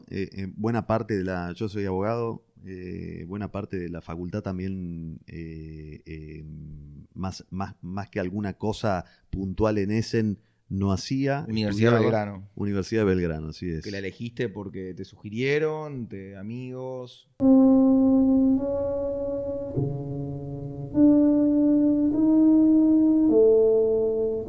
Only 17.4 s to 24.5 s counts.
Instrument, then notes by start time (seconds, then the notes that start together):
tuba
17.40 C4
18.57 C#4
19.76 C#3
20.93 D4
22.13 D#4
23.29 A3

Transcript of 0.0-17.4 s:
Eh, buena parte de la... Yo soy abogado, eh, buena parte de la facultad también, eh, más, más, más que alguna cosa puntual en Essen, no hacía. Universidad de Belgrano. Universidad de Belgrano, así es. Que la elegiste porque te sugirieron, te amigos.